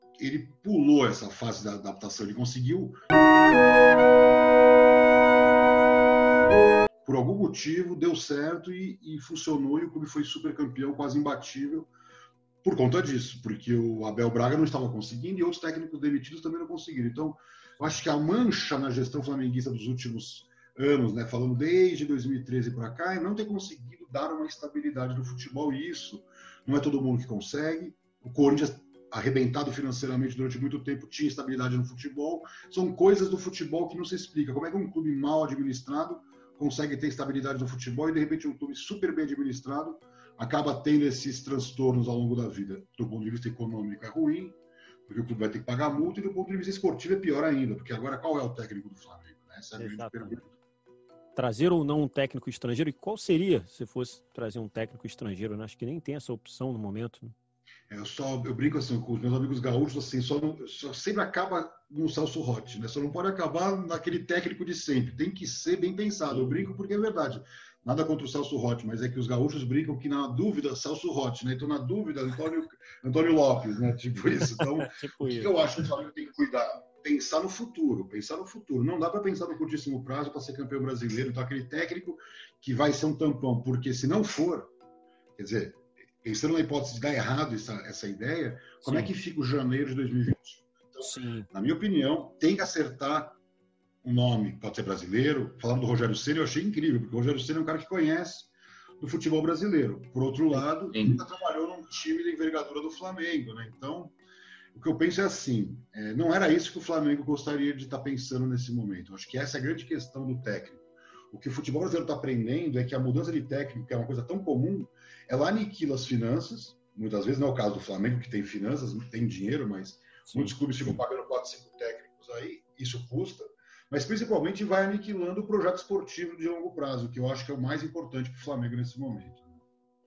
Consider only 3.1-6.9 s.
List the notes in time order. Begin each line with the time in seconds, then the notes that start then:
3.10 D#4 F#4 D#5 A#5
3.51 B3 D#4 B4 G#5
3.97 F#5
6.49 G#3 G#5